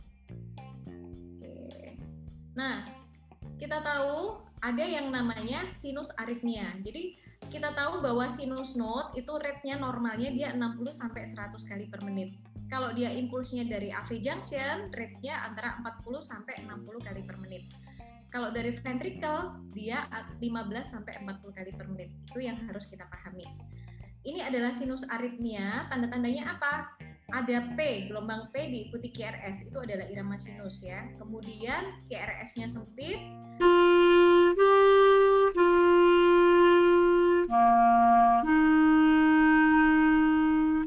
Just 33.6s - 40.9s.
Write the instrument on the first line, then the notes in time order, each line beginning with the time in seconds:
clarinet
33.60 F4
34.55 G4
35.54 F4
37.48 A#3
38.43 D#4